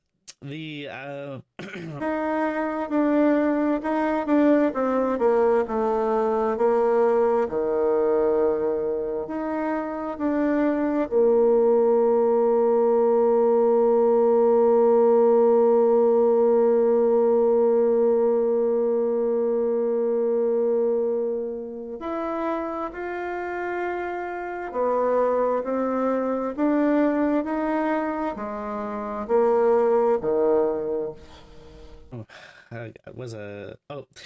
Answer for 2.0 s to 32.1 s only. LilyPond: \new Staff \with { instrumentName = "bassoon" } { \time 4/4 \tempo 4 = 66 dis'4 d'4 dis'8 d'8 c'8 ais8 | a4 ais4 dis2 | dis'4 d'4 ais2~ | ais1~ |
ais1~ | ais2 e'4 f'4~ | f'4 b4 c'4 d'4 | dis'4 gis4 ais4 dis4 | }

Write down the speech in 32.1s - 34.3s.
uh was a oh